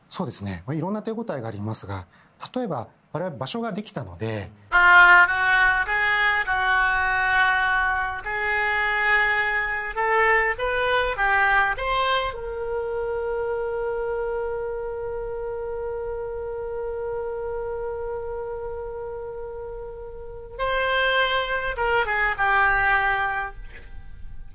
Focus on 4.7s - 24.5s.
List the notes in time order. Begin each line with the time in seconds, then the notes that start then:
4.71 F4
5.27 F#4
5.86 G#4
6.45 F#4
8.25 G#4
9.95 A4
10.58 B4
11.16 G4
11.77 C5
12.33 A#4
20.58 C5
21.76 A#4
22.05 G#4
22.37 G4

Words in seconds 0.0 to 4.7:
そうですね、まあ、いろんな手応えがありますが例えば我々場所ができたので、